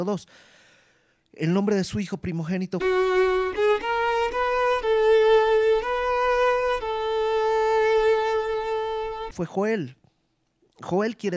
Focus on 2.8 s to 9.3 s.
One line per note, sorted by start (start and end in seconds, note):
2.80 3.53 F#4
3.55 3.80 G#4
3.81 4.31 A#4
4.32 4.81 B4
4.81 5.81 A4
5.82 6.80 B4
6.80 9.30 A4